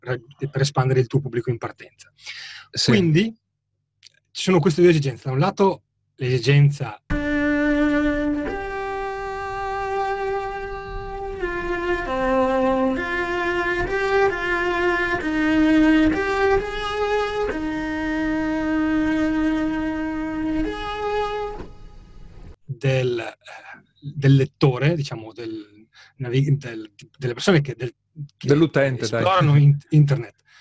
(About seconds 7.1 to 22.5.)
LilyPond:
\new Staff \with { instrumentName = "cello" } { \time 4/4 \tempo 4 = 133 d'2. g'4~ | g'1~ | g'4. f'4. c'4~ | c'4 f'2 g'4 |
f'2 dis'2 | g'4 gis'2 dis'4~ | dis'1~ | dis'2 gis'2 | }